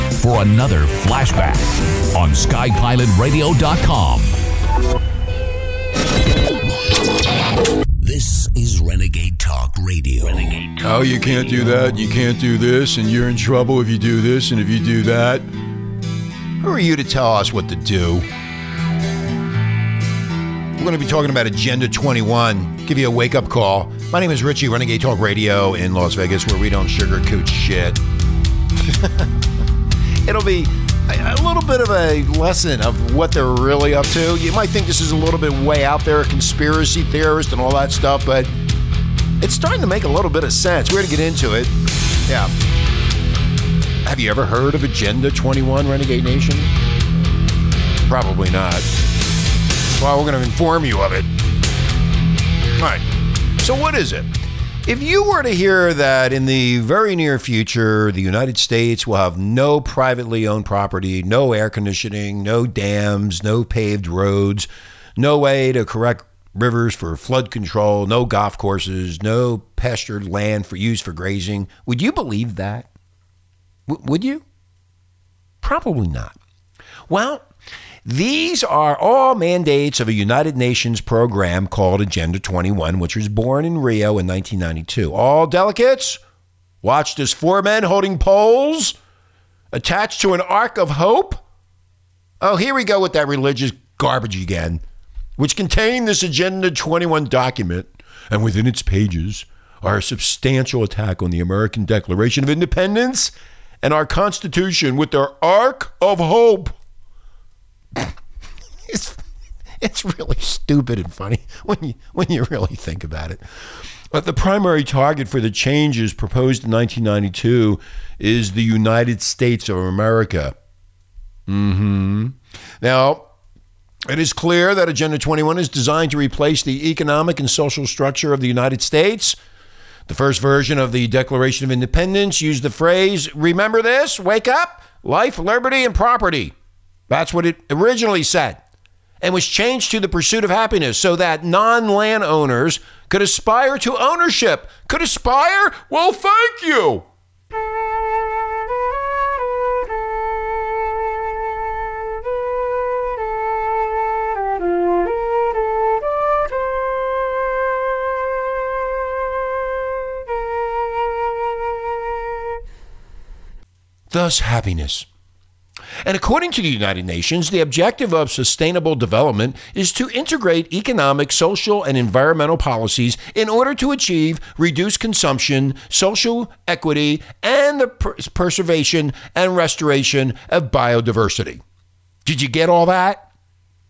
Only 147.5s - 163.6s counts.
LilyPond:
\new Staff \with { instrumentName = "flute" } { \time 4/4 \tempo 4 = 127 a'2~ a'8 b'8 cis''4 | b'4 a'2.~ | a'2 b'2 | a'2~ a'8 g'8 f'4 |
ais'4 a'4 d''4 c''4~ | c''1~ | c''2. ais'4~ | ais'1 | }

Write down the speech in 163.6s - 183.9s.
Thus, happiness. And according to the United Nations, the objective of sustainable development is to integrate economic, social, and environmental policies in order to achieve reduced consumption, social equity, and the preservation and restoration of biodiversity. Did you get all that?